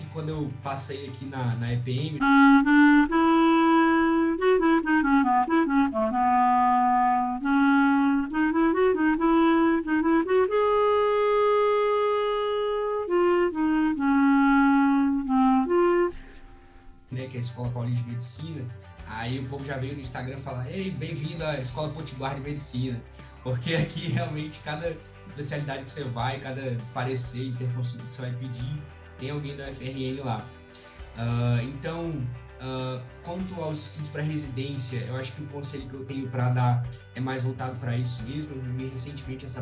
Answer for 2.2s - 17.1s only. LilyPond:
\new Staff \with { instrumentName = "clarinet" } { \time 4/4 \tempo 4 = 138 cis'4 d'4 e'2~ | e'4 fis'8 e'8 dis'8 cis'8 b8 e'8 | cis'8 a8 b2. | cis'2 dis'8 e'8 fis'8 dis'8 |
e'4. dis'8 e'8 fis'8 gis'4~ | gis'1~ | gis'4 f'4 dis'4 cis'4~ | cis'2 c'4 f'4 | }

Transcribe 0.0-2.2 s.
quando eu passei aqui na, na EPM,